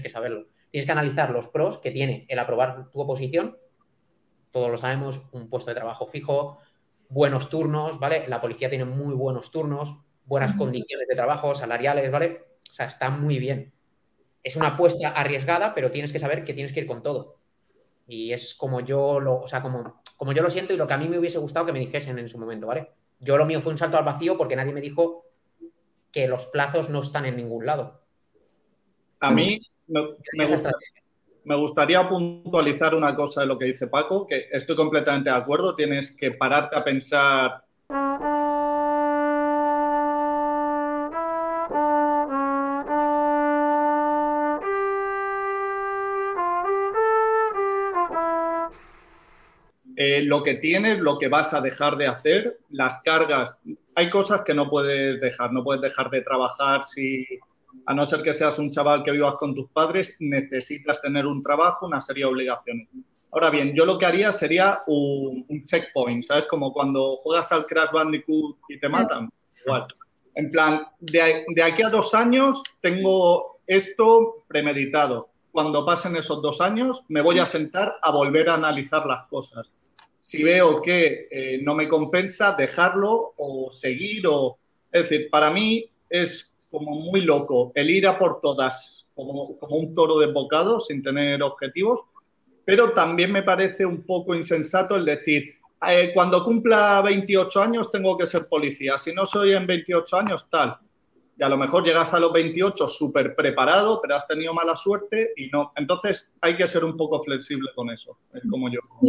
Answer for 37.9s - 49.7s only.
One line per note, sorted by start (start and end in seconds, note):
37.90 38.19 C#4
38.22 41.11 D4
41.11 41.70 E4
41.72 42.27 D4
42.27 42.85 C#4
42.86 44.61 D4
44.62 46.35 G4
46.35 46.64 F4
46.64 46.93 G4
46.93 47.51 A4
47.54 47.94 G4
47.94 48.08 F4
48.12 48.70 E4